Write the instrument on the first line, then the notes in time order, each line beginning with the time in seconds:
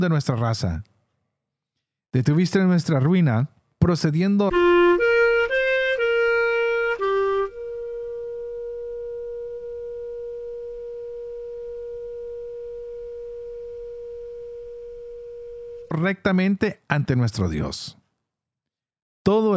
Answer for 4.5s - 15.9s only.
clarinet
4.51 F4
4.98 A#4
5.49 C5
5.98 A#4
6.99 G4
7.48 A#4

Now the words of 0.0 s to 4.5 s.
de nuestra raza. Detuviste nuestra ruina procediendo